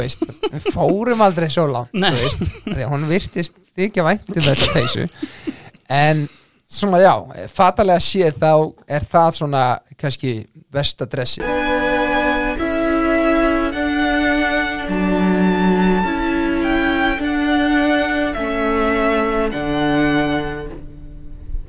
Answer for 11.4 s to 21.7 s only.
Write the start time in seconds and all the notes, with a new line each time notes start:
11.40 B3 B4 G#5
11.46 D4
12.58 C#4 E4 A4 E5
13.71 D4 F#5
14.88 F#3 A5
16.03 C#4 E4
16.62 G5
17.18 D4 F#5
18.33 A3 C#4 E5
19.51 D3 D4 F#5